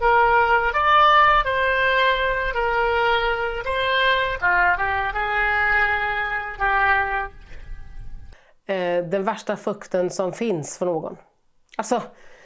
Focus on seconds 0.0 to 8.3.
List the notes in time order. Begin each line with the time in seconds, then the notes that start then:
0.00 A#4
0.73 D5
1.44 C5
2.54 A#4
3.65 C5
4.41 F4
4.77 G4
5.13 G#4
6.58 G4